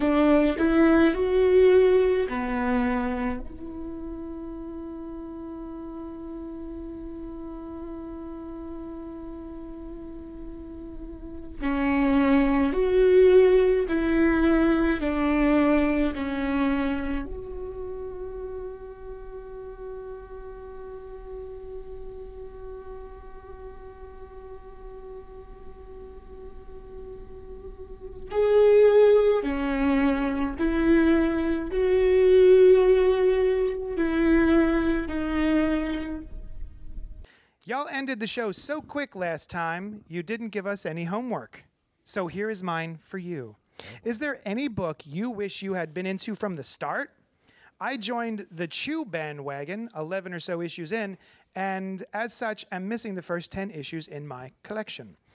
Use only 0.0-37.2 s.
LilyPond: \new Staff \with { instrumentName = "viola" } { \time 4/4 \tempo 4 = 53 d'8 e'8 fis'4 b4 e'4~ | e'1~ | e'2~ e'16 cis'4 fis'8.~ | fis'16 e'4 d'4 cis'4 fis'8.~ |
fis'1~ | fis'1~ | fis'4 gis'4 cis'4 e'4 | fis'2 e'4 dis'4 | }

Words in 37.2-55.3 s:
Y'all ended the show so quick last time, you didn't give us any homework. So here is mine for you. Is there any book you wish you had been into from the start? I joined the Chew bandwagon 11 or so issues in, and as such, I'm missing the first 10 issues in my collection.